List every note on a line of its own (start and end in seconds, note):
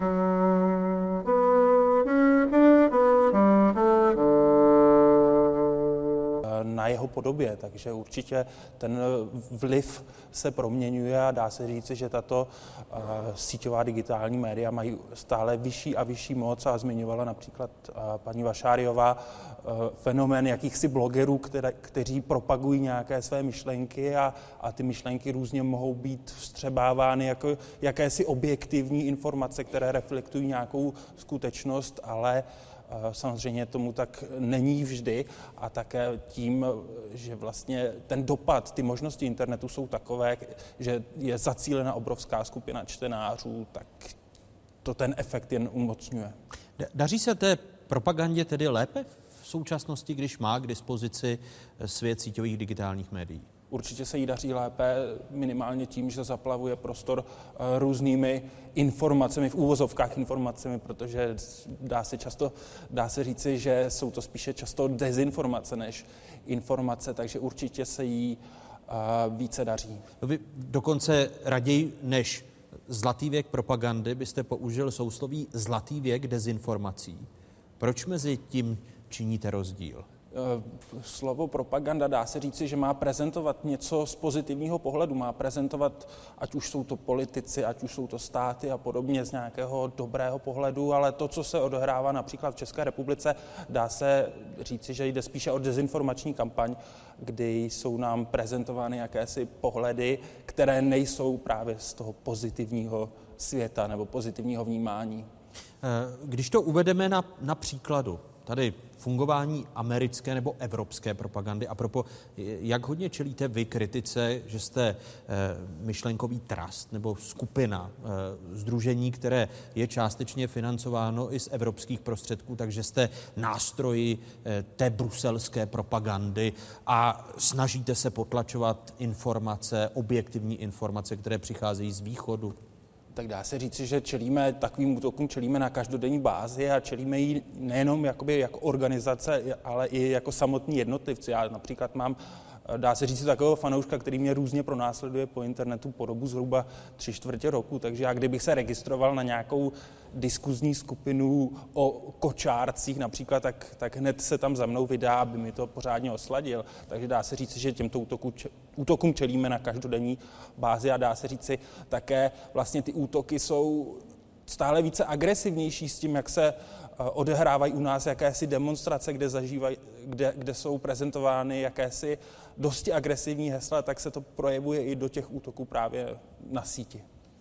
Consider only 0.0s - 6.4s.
0.00 1.24 F#3
1.24 2.04 B3
2.04 2.46 C#4
2.51 2.90 D4
2.90 3.32 B3
3.32 3.73 G3
3.74 4.15 A3
4.15 6.42 D3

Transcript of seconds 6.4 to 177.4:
na jeho podobě, takže určitě ten vliv se proměňuje a dá se říci, že tato eh, síťová digitální média mají stále vyšší a vyšší moc a zmiňovala například eh, paní Vašáriová fenomén jakýchsi blogerů, které, kteří propagují nějaké své myšlenky a, a ty myšlenky různě mohou být vstřebávány jako jakési objektivní informace, které reflektují nějakou skutečnost, ale eh, Samozřejmě tomu tak není vždy a také tím, že vlastně ten dopad, ty možnosti internetu jsou takové, že je zacílena obrovská skupina čtenářů, tak to ten efekt jen umocňuje. Daří se té propagandě tedy lépe současnosti, když má k dispozici eh, svět síťových digitálních médií? Určitě se jí daří lépe minimálně tím, že zaplavuje prostor eh, různými informacemi, v úvozovkách informacemi, protože dá se často, dá se říci, že jsou to spíše často dezinformace než informace, takže určitě se jí eh, více daří. Vy dokonce raději než zlatý věk propagandy byste použil sousloví zlatý věk dezinformací. Proč mezi tím činíte rozdíl? Eh, slovo propaganda dá se říci, že má prezentovat něco z pozitivního pohledu, má prezentovat, ať už jsou to politici, ať už jsou to státy a podobně z nějakého dobrého pohledu, ale to, co se odehrává například v České republice, dá se říci, že jde spíše o dezinformační kampaň, kdy jsou nám prezentovány jakési pohledy, které nejsou právě z toho pozitivního světa nebo pozitivního vnímání. Eh, když to uvedeme na, na příkladu, tady fungování americké nebo evropské propagandy. A propo, jak hodně čelíte vy kritice, že jste e, myšlenkový trust nebo skupina, združení, které je částečně financováno i z evropských prostředků, takže jste nástroji e, té bruselské propagandy a snažíte se potlačovat informace, objektivní informace, které přicházejí z východu? Tak dá se říci, že čelíme takovým útokům, čelíme na každodenní bázi a čelíme ji nejenom jakoby jako organizace, ale i jako samotní jednotlivci. Já například mám dá se říct takového fanouška, který mě různě pronásleduje po internetu po dobu zhruba tři čtvrtě roku, takže já kdybych se registroval na nějakou diskuzní skupinu o kočárcích například, tak, tak hned se tam za mnou vydá, aby mi to pořádně osladil. Takže dá se říct, že těmto útoku, útokům čelíme na každodenní bázi a dá se říci také vlastně ty útoky jsou stále více agresivnější s tím, jak se odehrávají u nás jakési demonstrace, kde, zažívají, kde, kde jsou prezentovány jakési dosti agresivní hesla, tak se to projevuje i do těch útoků právě na síti.